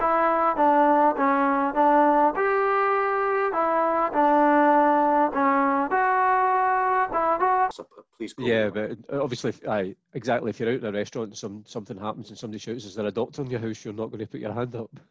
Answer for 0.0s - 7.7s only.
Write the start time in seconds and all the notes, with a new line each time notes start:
0.00 E4
0.56 D4
1.16 C#4
1.74 D4
2.36 G4
3.52 E4
4.12 D4
5.34 C#4
5.90 F#4
7.13 E4
7.40 F#4